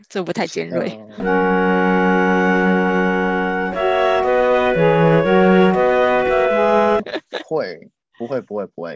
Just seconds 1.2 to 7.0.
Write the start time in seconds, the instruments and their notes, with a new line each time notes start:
1.20 cello F#3, saxophone C#4, clarinet A#4 F#5
3.71 cello A#3, saxophone F#4, clarinet C#5 E5
4.23 cello B3, clarinet B4 D#5
4.74 cello E3, saxophone G#4, clarinet C#5
5.23 cello F#3, saxophone F#4, clarinet A#4
5.73 cello B3, clarinet B4 D#5
6.28 cello A#3, clarinet E5
6.49 cello G#3, saxophone G#4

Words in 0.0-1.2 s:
这不太尖锐。